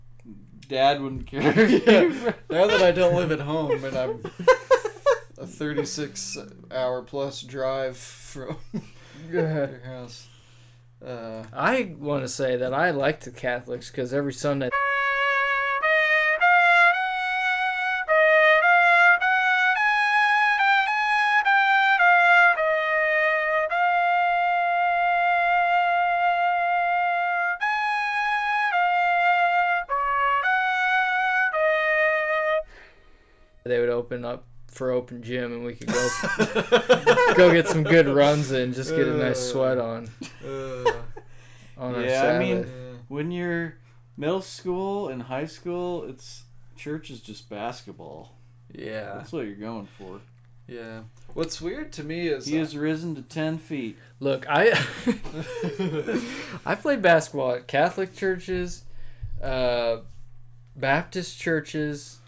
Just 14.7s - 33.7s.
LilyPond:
\new Staff \with { instrumentName = "trumpet" } { \time 4/4 \tempo 4 = 107 cis''2 dis''4 f''4 | fis''2 dis''4 f''4 | fis''4 gis''4. g''8 gis''4 | g''4 f''4 dis''2 |
f''1~ | f''2. gis''4~ | gis''4 f''2 cis''4 | fis''2 dis''2 | }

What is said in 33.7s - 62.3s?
they would open up for open gym and we could go go get some good runs in, just get a nice sweat on uh, on our Yeah, I mean- Sabbath. uh, when you're middle school and high school, it's church is just basketball. Yeah, That's what you're going for. yeah. What's weird to me is He has risen to ten feet. Look, I I played basketball at Catholic churches, uh, Baptist churches,